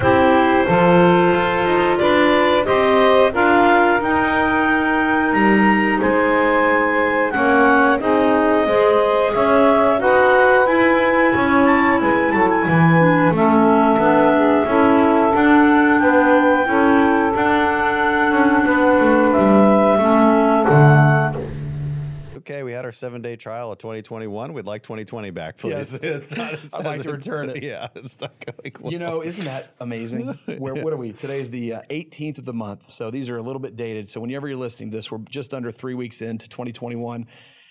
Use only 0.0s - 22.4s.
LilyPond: <<
  \new Staff \with { instrumentName = "clarinet" } { \time 4/4 \tempo 4 = 90 c''2. d''4 | dis''4 f''4 g''2 | ais''4 gis''2 fis''4 | dis''2 e''4 fis''4 |
gis''4. a''8 gis''8 a''16 gis''4~ gis''16 | e''2. fis''4 | g''2 fis''2~ | fis''4 e''2 fis''4 | }
  \new Staff \with { instrumentName = "saxophone" } { \time 4/4 g'4 a'2 b'4 | c''4 ais'2.~ | ais'4 c''2 cis''4 | gis'4 c''4 cis''4 b'4~ |
b'4 cis''4 b'8 a'8 b'4 | a'4. gis'8 a'2 | b'4 a'2. | b'2 a'2 | }
  \new Staff \with { instrumentName = "clarinet" } { \time 4/4 e'4 f'2. | g'4 f'4 dis'2~ | dis'2. cis'4 | dis'4 gis'2 fis'4 |
e'2.~ e'8 d'8 | cis'4 d'4 e'4 d'4~ | d'4 e'4 d'2~ | d'2 cis'4 a4 | }
  \new Staff \with { instrumentName = "double bass" } { \time 4/4 c'4 f4 f'8 dis'8 d'4 | c'4 d'4 dis'2 | g4 gis2 ais4 | c'4 gis4 cis'4 dis'4 |
e'4 cis'4 gis8 fis8 e4 | a4 b4 cis'4 d'4 | b4 cis'4 d'4. cis'8 | b8 a8 g4 a4 d4 | }
>>